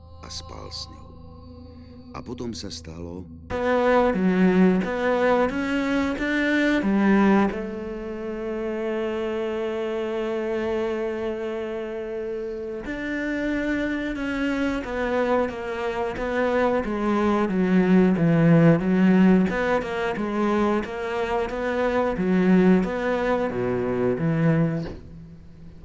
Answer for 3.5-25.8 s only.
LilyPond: \new Staff \with { instrumentName = "cello" } { \time 4/4 \tempo 4 = 90 b4 fis4 b4 cis'4 | d'4 g4 a2~ | a1~ | a2 d'2 |
cis'4 b4 ais4 b4 | gis4 fis4 e4 fis4 | b8 ais8 gis4 ais4 b4 | fis4 b4 b,4 e4 | }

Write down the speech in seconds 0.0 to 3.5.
a spal s ňou. A potom sa stalo,